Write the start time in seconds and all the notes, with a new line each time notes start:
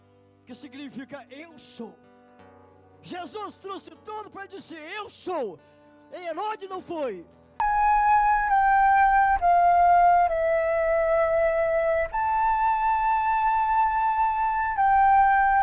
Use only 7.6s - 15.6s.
7.60 G#5
8.49 G5
9.40 F5
10.28 E5
12.11 A5
14.76 G5